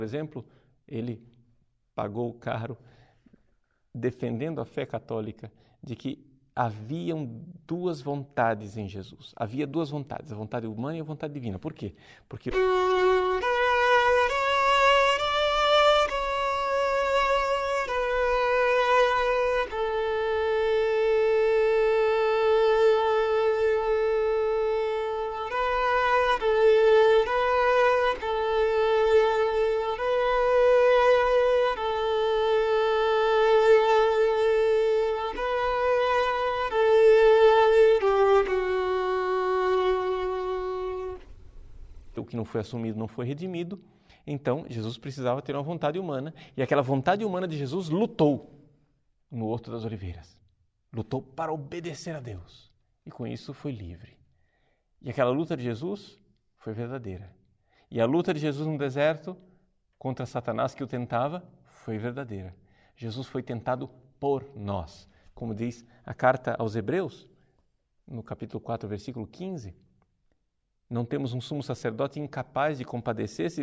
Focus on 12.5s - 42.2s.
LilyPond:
\new Staff \with { instrumentName = "violin" } { \time 4/4 \tempo 4 = 67 fis'4 b'4 cis''4 d''4 | cis''2 b'2 | a'1~ | a'2~ a'8 b'4 a'8~ |
a'8 b'4 a'2 b'8~ | b'4. a'2~ a'8~ | a'4. b'4. a'4~ | a'8 g'8 fis'2. | }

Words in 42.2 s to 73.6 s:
o que não foi assumido não foi redimido. Então, Jesus precisava ter uma vontade humana e aquela vontade humana de Jesus lutou no Horto das Oliveiras. Lutou para obedecer a Deus e com isso foi livre. E aquela luta de Jesus foi verdadeira. E a luta de Jesus no deserto contra Satanás que o tentava foi verdadeira. Jesus foi tentado por nós. Como diz a carta aos Hebreus, no capítulo 4, versículo 15, não temos um sumo sacerdote incapaz de compadecer-se